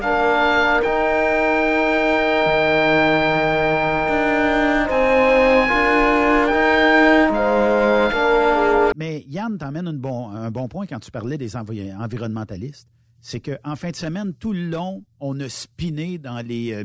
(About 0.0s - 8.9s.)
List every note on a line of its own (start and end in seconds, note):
0.00 0.81 A#3
0.00 0.83 D4
0.00 4.85 A#4
0.00 0.81 F5
0.82 2.45 D#4
0.82 5.68 D#4
0.82 4.88 G5
2.45 4.08 D#3
4.08 4.89 D4
4.85 5.70 C4
4.85 5.66 C5
4.85 6.47 G#5
5.67 6.53 D4
5.67 6.49 F4
5.67 7.29 A#4
6.47 8.12 D#4
6.47 7.28 G5
6.53 7.29 D#4
7.29 8.10 G#3
7.29 8.12 C5
7.29 8.92 F5
8.12 8.92 A#3
8.12 8.92 D4
8.12 8.53 A#4
8.53 8.92 G#4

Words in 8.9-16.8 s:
Mais Yann t'emmène une bon, un bon point quand tu parlais des envi- environnementalistes. C'est que en fin de semaine, tout le long, on a spiné dans les euh,